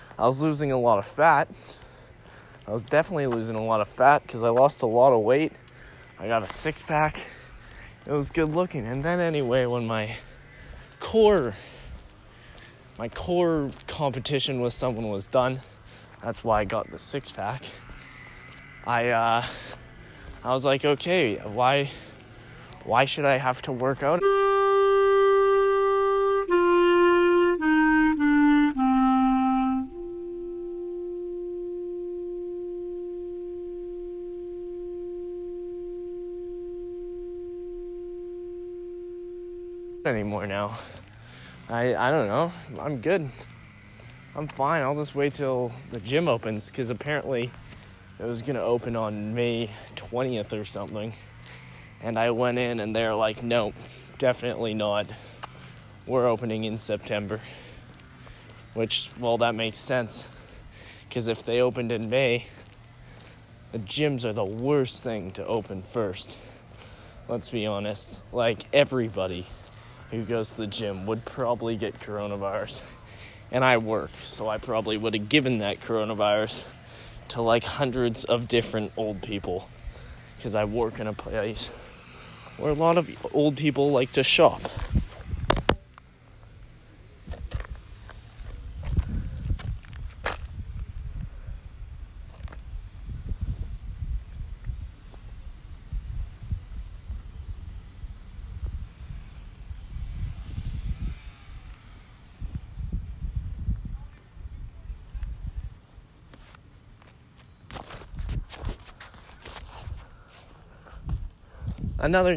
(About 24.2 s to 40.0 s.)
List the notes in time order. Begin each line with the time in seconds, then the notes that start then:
24.21 G4
26.47 F4
27.58 D#4
28.15 D4
28.74 C4
29.87 F4